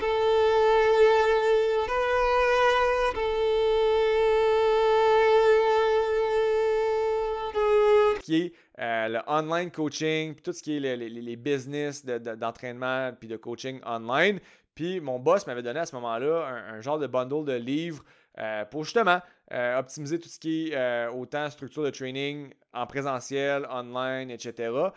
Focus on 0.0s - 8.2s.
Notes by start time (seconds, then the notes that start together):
0.00 A4
1.87 B4
3.14 A4
7.52 G#4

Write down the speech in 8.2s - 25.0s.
qui est euh, le online coaching, puis tout ce qui est les, business d'entraînement puis de coaching online. Puis mon boss m'avait donné à ce moment-là un, genre de bundle de livres euh, pour justement optimiser tout ce qui est autant structure de training en présentiel, online, etc.